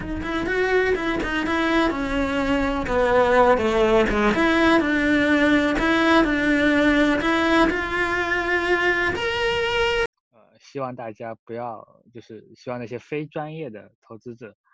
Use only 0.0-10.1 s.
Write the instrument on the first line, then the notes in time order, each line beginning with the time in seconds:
cello
0.00 D#4
0.22 E4
0.46 F#4
0.95 E4
1.23 D#4
1.46 E4
1.90 C#4
2.87 B3
3.57 A3
4.09 G#3
4.34 E4
4.80 D4
5.78 E4
6.24 D4
7.21 E4
7.69 F4
9.15 A#4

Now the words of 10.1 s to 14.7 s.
呃，希望大家不要，就是希望那些非专业的投资者